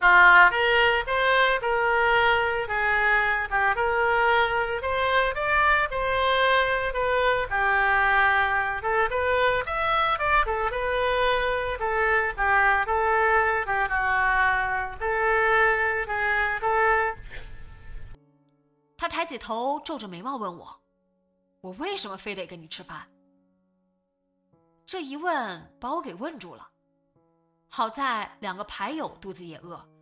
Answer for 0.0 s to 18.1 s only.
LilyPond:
\new Staff \with { instrumentName = "oboe" } { \time 4/4 \tempo 4 = 112 f'4 ais'4 c''4 ais'4~ | ais'4 gis'4. g'8 ais'4~ | ais'4 c''4 d''4 c''4~ | c''4 b'4 g'2~ |
g'8 a'8 b'4 e''4 d''8 a'8 | b'2 a'4 g'4 | a'4. g'8 fis'2 | a'2 gis'4 a'4 | }